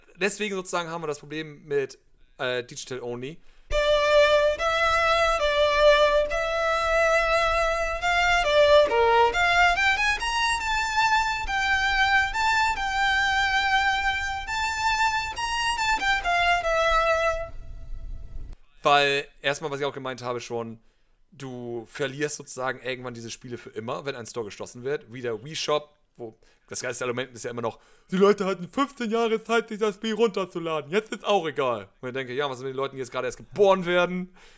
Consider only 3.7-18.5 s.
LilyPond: \new Staff \with { instrumentName = "violin" } { \time 4/4 \tempo 4 = 139 d''2 e''2 | d''2 e''2~ | e''2 f''4 d''4 | ais'4 f''4 g''8 gis''8 ais''4 |
a''2 g''2 | a''4 g''2.~ | g''4 a''2 ais''4 | a''8 g''8 f''4 e''2 | }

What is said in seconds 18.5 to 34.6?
Weil erstmal, was ich auch gemeint habe, schon, du verlierst sozusagen irgendwann diese Spiele für immer, wenn ein Store geschlossen wird. Wie der Wii Shop, wo das geilste Element ist ja immer noch, die Leute hatten 15 Jahre Zeit, sich das Spiel runterzuladen. Jetzt ist auch egal. Und ich denke, ja, was sind mit den Leuten, die jetzt gerade erst geboren werden?